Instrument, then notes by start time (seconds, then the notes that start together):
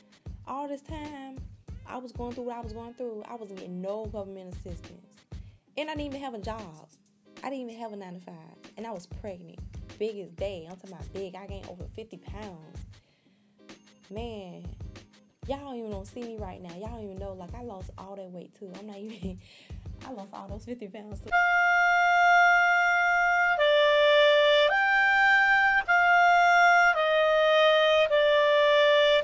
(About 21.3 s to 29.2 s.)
clarinet
21.31 F5
23.57 D5
24.69 G5
25.87 F5
26.94 D#5
28.09 D5